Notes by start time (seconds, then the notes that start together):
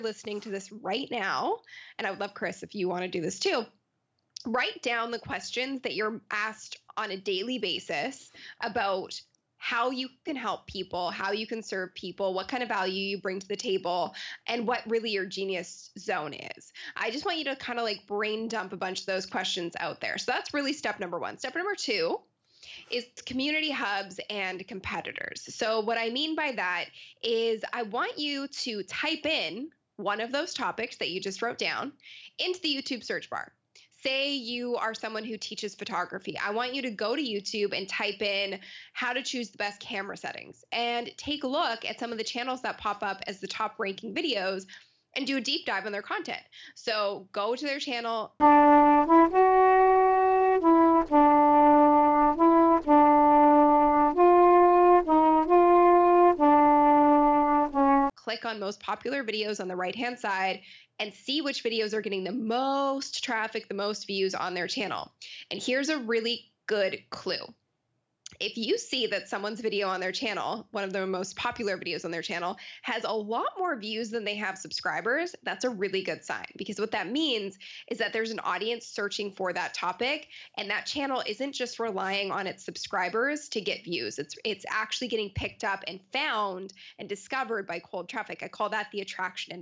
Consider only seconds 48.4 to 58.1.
48.40 D4
49.06 E4
49.30 F#4
50.59 E4
51.08 D4
52.35 E4
52.84 D4
54.13 F4
55.04 D#4
55.45 F4
56.36 D4
57.70 C#4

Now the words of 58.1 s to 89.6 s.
click on most popular videos on the right hand side, and see which videos are getting the most traffic, the most views on their channel. And here's a really good clue if you see that someone's video on their channel, one of the most popular videos on their channel, has a lot more views than they have subscribers, that's a really good sign because what that means is that there's an audience searching for that topic and that channel isn't just relying on its subscribers to get views. It's it's actually getting picked up and found and discovered by cold traffic. I call that the attraction and